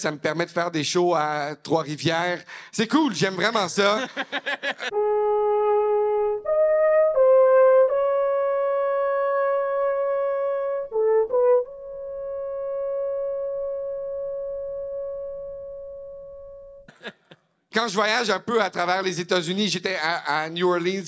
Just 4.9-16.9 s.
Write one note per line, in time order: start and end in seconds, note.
4.91 6.41 G#4
6.44 7.14 D#5
7.14 7.88 C5
7.88 10.88 C#5
10.91 11.29 A4
11.30 11.64 B4
11.64 16.88 C#5